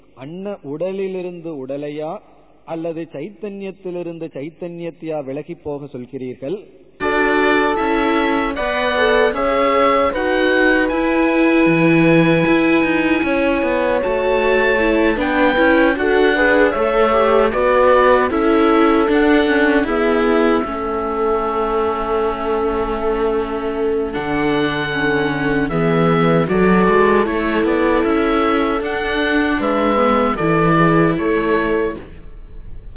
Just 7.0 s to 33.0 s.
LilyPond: <<
  \new Staff \with { instrumentName = "oboe" } { \time 4/4 \tempo 4 = 77 d''4 e''4 fis''4 e''4 | fis''4 gis''2.~ | gis''4 a''4. g''4 fis''8~ | fis''8 e''4 d''4 e''4 fis''8~ |
fis''8 e''2.~ e''8~ | e''2 fis''2 | e''4 d''4 cis''8 d''8 e''4 | fis''4 e''4 d''4 cis''4 | }
  \new Staff \with { instrumentName = "horn" } { \time 4/4 a'2 d''4 cis''4 | b'1 | cis''2~ cis''8 b'4 a'8 | b'8 cis''4 b'4 a'4.~ |
a'8 gis'4 a'2~ a'8~ | a'1 | gis'4 a'2.~ | a'4 b'4 a'8 gis'8 a'4 | }
  \new Staff \with { instrumentName = "viola" } { \time 4/4 fis'4 e'4 b'8 a'8 gis'4 | fis'4 e'2.~ | e'4 fis'4 e'8 d'8 e'8 fis'8 | gis'8 a'8 g'8 fis'4 e'4 d'8 |
cis'8 b4 cis'2~ cis'8~ | cis'2 d'4 cis'4 | b4 fis'4 e'2 | d'4. b8 e'2 | }
  \new Staff \with { instrumentName = "cello" } { \time 4/4 d'4 cis'4 b4 cis'4 | dis'4 e'4 e4 e'8 dis'8 | cis'8 b8 a4. b8 cis'8 d'8~ | d'8 a4 b4 cis'4 d'8~ |
d'8 e'4 a2~ a8~ | a2 d2 | e4 fis8 gis8 a8 b8 cis'4 | d'4 gis4 e4 a4 | }
>>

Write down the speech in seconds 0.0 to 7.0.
அன்ன உடலிலிருந்து உடலையா அல்லது சைத்தன்யத்திலிருந்து சைத்தன்யத்தையா விலகி போக சொல்கிறீர்கள்?